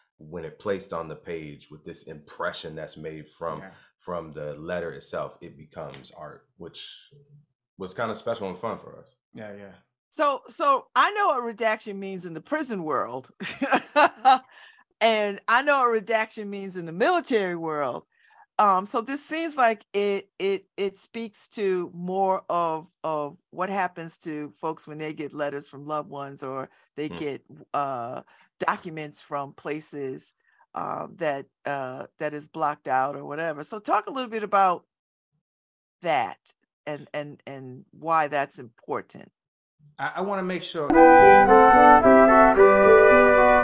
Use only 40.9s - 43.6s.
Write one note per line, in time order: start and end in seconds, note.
40.90 41.46 B3
40.90 41.17 E4
40.90 41.47 B4
40.90 41.45 G5
41.20 41.47 G3
41.45 41.71 A3
41.45 41.73 C4
41.45 42.03 A4
41.45 42.00 F#5
41.71 41.99 B3
41.71 42.01 D4
42.00 42.55 C4
42.00 42.28 E4
42.00 42.27 G4
42.00 42.55 E5
42.27 42.55 F#4
42.27 42.54 A4
42.55 42.82 G3
42.55 43.36 G4
42.55 43.64 B4
42.55 43.64 D5
42.84 43.10 A3
43.10 43.64 B3
43.36 43.63 F#4